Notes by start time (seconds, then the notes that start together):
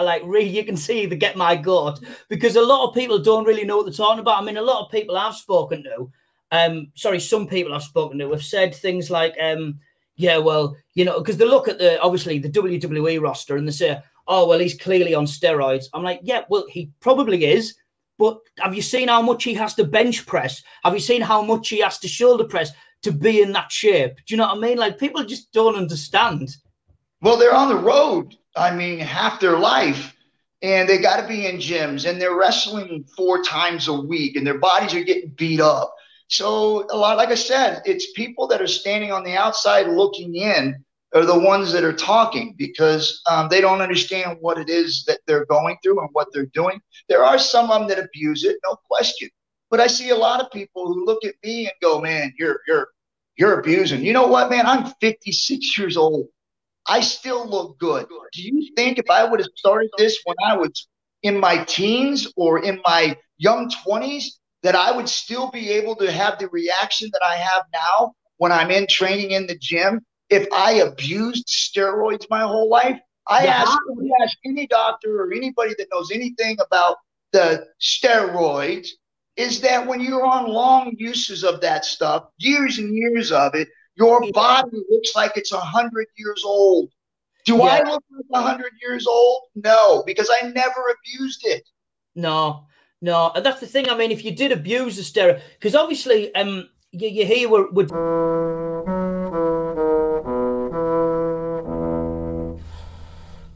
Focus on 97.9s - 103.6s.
97.90 E3
98.85 F#3
99.30 E3
99.74 D#3
100.23 B2
100.70 E3
101.63 E2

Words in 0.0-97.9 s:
like really you can see the get my goat because a lot of people don't really know what they're talking about. I mean, a lot of people I've spoken to, um, sorry, some people I've spoken to have said things like, um, yeah, well, you know, because they look at the obviously the WWE roster and they say, oh, well, he's clearly on steroids. I'm like, yeah, well, he probably is. But have you seen how much he has to bench press? Have you seen how much he has to shoulder press to be in that shape? Do you know what I mean? Like people just don't understand. Well, they're on the road. I mean, half their life, and they got to be in gyms, and they're wrestling four times a week, and their bodies are getting beat up. So a lot, like I said, it's people that are standing on the outside looking in are the ones that are talking because um, they don't understand what it is that they're going through and what they're doing. There are some of them that abuse it, no question. But I see a lot of people who look at me and go, "Man, you're you're you're abusing." You know what, man? I'm 56 years old. I still look good. Do you think if I would have started this when I was in my teens or in my young 20s, that I would still be able to have the reaction that I have now when I'm in training in the gym if I abused steroids my whole life, I yeah. ask, ask any doctor or anybody that knows anything about the steroids is that when you're on long uses of that stuff, years and years of it, your body looks like it's a hundred years old. Do yeah. I look like a hundred years old? No, because I never abused it. No, no, and that's the thing. I mean, if you did abuse the steroid, because obviously, um, you, you hear with, with